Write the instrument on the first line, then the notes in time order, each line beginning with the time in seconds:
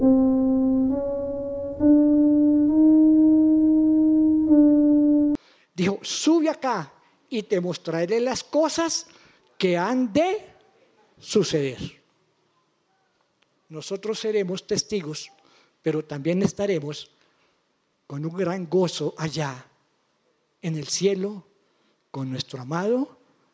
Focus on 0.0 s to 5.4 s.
tuba
0.00 C4
0.89 C#4
1.80 D4
2.67 D#4
4.47 D4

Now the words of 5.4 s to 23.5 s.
dijo, sube acá y te mostraré las cosas que han de suceder. Nosotros seremos testigos, pero también estaremos con un gran gozo allá en el cielo con nuestro amado